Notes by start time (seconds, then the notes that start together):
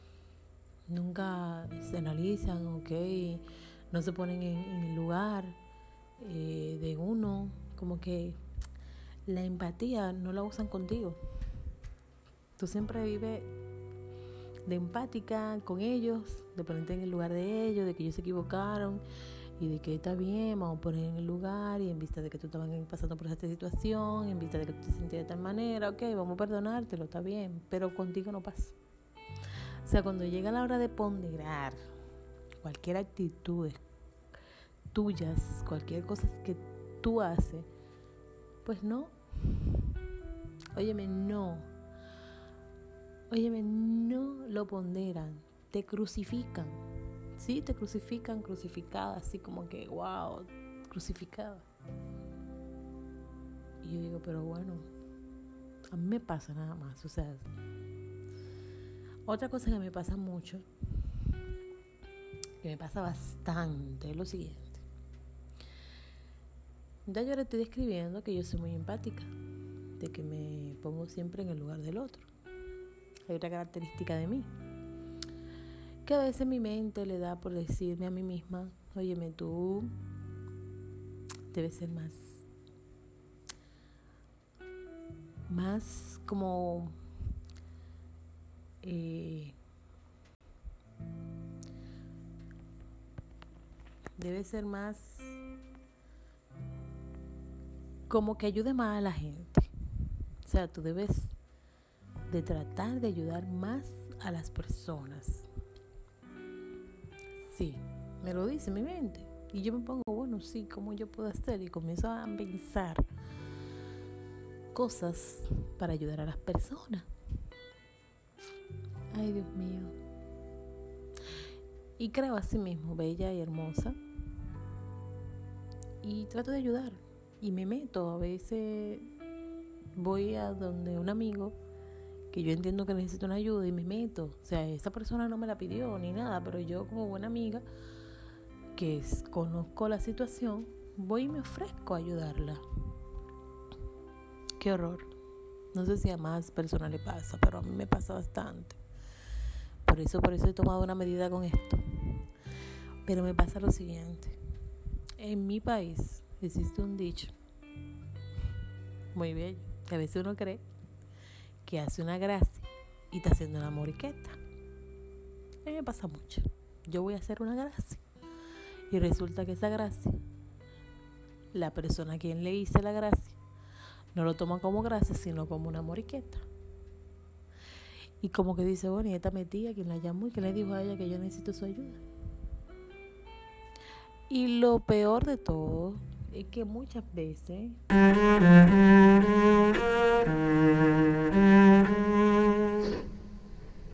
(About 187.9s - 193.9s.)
187.90 G3
188.14 G#3
188.41 F3
188.68 G3
189.21 G#3
189.76 A#3
190.26 D#3
191.31 G3
191.85 G#3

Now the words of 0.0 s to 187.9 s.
Nunca se analizan, ok, no se ponen en, el lugar eh, de uno, como que la empatía no la usan contigo. Tú siempre vives de empática con ellos, de ponerte en el lugar de ellos, de que ellos se equivocaron y de que está bien, vamos a poner en el lugar y en vista de que tú estabas pasando por esta situación, en vista de que tú te sentías de tal manera, ok, vamos a perdonártelo, está bien, pero contigo no pasa. O sea, cuando llega la hora de ponderar cualquier actitud tuyas, cualquier cosa que tú haces, pues no. Óyeme, no. Óyeme, no lo ponderan, te crucifican Sí, te crucifican, crucificada, así como que, wow, crucificada. Y yo digo, pero bueno, a mí me pasa nada más. O sea, otra cosa que me pasa mucho, que me pasa bastante, es lo siguiente. Ya yo le estoy describiendo que yo soy muy empática, de que me pongo siempre en el lugar del otro. Hay otra característica de mí que a veces mi mente le da por decirme a mí misma, óyeme tú, debes ser más, más como eh, debe ser más como que ayude más a la gente. O sea, tú debes de tratar de ayudar más a las personas. Sí, me lo dice mi mente. Y yo me pongo, bueno, sí, ¿cómo yo puedo hacer? Y comienzo a pensar cosas para ayudar a las personas. Ay, Dios mío. Y creo a sí mismo, bella y hermosa. Y trato de ayudar. Y me meto. A veces voy a donde un amigo que yo entiendo que necesito una ayuda y me meto. O sea, esa persona no me la pidió ni nada, pero yo como buena amiga que conozco la situación, voy y me ofrezco a ayudarla. Qué horror. No sé si a más personas le pasa, pero a mí me pasa bastante. Por eso, por eso he tomado una medida con esto. Pero me pasa lo siguiente. En mi país existe un dicho muy bien, que a veces uno cree que hace una gracia y está haciendo una moriqueta. A mí me pasa mucho. Yo voy a hacer una gracia. Y resulta que esa gracia, la persona a quien le hice la gracia, no lo toma como gracia, sino como una moriqueta. Y como que dice, bueno, y esta metía quien la llamó y que le dijo a ella que yo necesito su ayuda. Y lo peor de todo es que muchas veces,